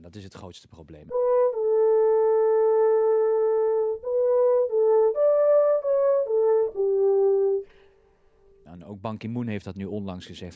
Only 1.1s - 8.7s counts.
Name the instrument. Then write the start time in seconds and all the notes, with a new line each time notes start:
horn
1.10 B4
1.53 A4
4.03 B4
4.69 A4
5.14 D5
5.82 C#5
6.26 A4
6.75 G4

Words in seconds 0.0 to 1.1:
Dat is het grootste probleem.